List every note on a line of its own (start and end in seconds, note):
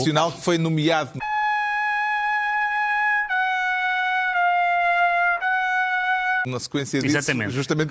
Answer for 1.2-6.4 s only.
1.20 3.29 G#5
3.29 4.34 F#5
4.34 5.39 F5
5.40 6.45 F#5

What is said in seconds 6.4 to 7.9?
na sequência disso, Exatamente. justamente